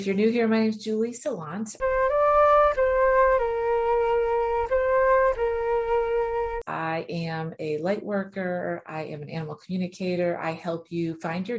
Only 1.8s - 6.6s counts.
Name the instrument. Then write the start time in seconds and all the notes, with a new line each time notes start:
flute
1.80 C5
2.09 D5
2.76 C5
3.39 A#4
4.69 C5
5.36 A#4